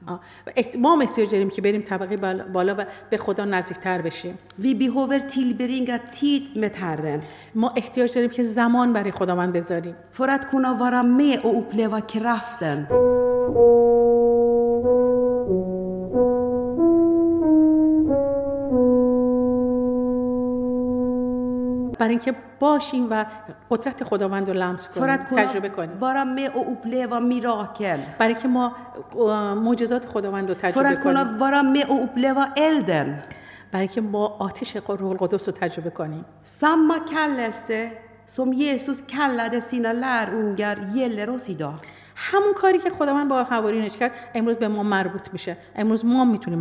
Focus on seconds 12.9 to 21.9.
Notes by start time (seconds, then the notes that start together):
12.90 B3
13.54 A#3
14.82 B3
15.47 F#3
16.13 B3
16.77 E4
17.40 D#4
18.07 C#4
18.69 B3